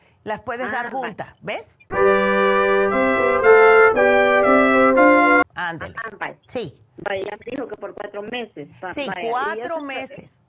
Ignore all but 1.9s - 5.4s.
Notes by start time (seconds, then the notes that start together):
1.91 G3 G4 B4 D5
2.90 C4 C5 E5
3.18 B3
3.41 A3 A4 F5
3.93 B3 G4 D5 G5
4.43 C4 E5
4.72 C5
4.95 D4 F4 F5
5.23 B4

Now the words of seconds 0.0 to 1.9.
Las puedes dar ah, juntas, ¿ves?